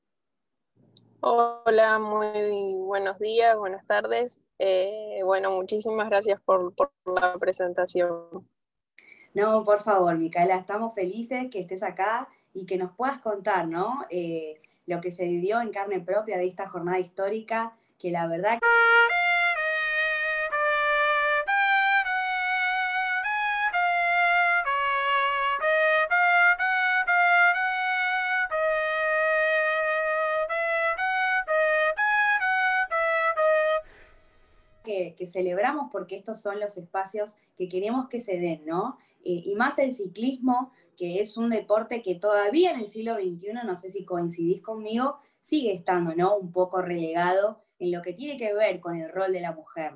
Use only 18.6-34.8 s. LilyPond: \new Staff \with { instrumentName = "trumpet" } { \time 4/4 \tempo 4 = 126 ais'4 f''4 dis''2 | d''2 g''4~ g''16 fis''8.~ | fis''4.~ fis''16 gis''4 f''4~ f''16~ | f''8. cis''2 dis''4 f''16~ |
f''8. fis''4 f''4 fis''4~ fis''16~ | fis''8. dis''2.~ dis''16~ | dis''4 e''4 fis''4 dis''4 | gis''4 fis''4 e''4 dis''4 | }